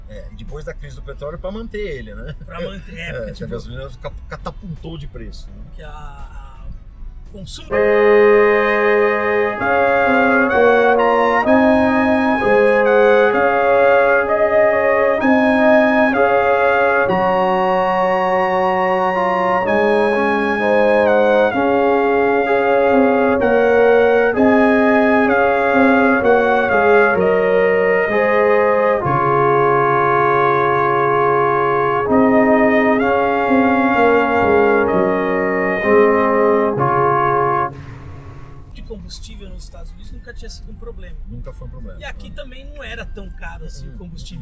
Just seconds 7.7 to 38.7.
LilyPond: <<
  \new Staff \with { instrumentName = "trumpet" } { \time 4/4 \tempo 4 = 64 dis''2 f''4 fis''8 ais''8 | gis''4. fis''8 f''4 dis''4 | gis''4 f''4 ais''2~ | ais''8. gis''4. fis''8 f''4~ f''16~ |
f''8. fis''4 gis''4 f''4 fis''16~ | fis''16 f''8 dis''2 cis''4~ cis''16~ | cis''2 dis''4 f''4~ | f''4 dis''2 cis''4 | }
  \new Staff \with { instrumentName = "horn" } { \time 4/4 c''2 cis''2 | dis''4 c''4 cis''4 dis''8 cis''8 | dis''4 cis''2.~ | cis''4.~ cis''16 c''4 gis'4 cis''16~ |
cis''4.~ cis''16 dis''4 cis''4~ cis''16~ | cis''4.~ cis''16 c''4 gis'4~ gis'16~ | gis'1 | ais'2 gis'2 | }
  \new Staff \with { instrumentName = "trombone" } { \time 4/4 gis'2. fis'8 f'8 | dis'4 gis'2. | dis'4 gis'4 fis'2~ | fis'16 f'8 dis'8 cis'8 dis'4 cis'4 gis'16~ |
gis'8. ais'4 gis'2 fis'16~ | fis'16 gis'8 ais'4 gis'4 f'4~ f'16~ | f'2 dis'4 cis'4~ | cis'2 c'4 f'4 | }
  \new Staff \with { instrumentName = "tuba" } { \time 4/4 gis2 cis'8 c'8 ais4 | c'4 gis4 cis'2 | c'4 cis'4 fis2~ | fis8. gis2 cis'4~ cis'16~ |
cis'16 c'8 ais4 c'4 cis'8 c'8 ais16~ | ais16 gis8 fis4 gis4 cis4~ cis16~ | cis2 c'4 cis'8 c'8 | ais8 gis8 fis4 gis4 cis4 | }
>>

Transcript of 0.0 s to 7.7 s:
é. E depois da crise do petróleo para manter ele, né? Pra manter. É, É, porque, que a tipo, gasolina ca- catapultou de preço. né? que a, a- o consumo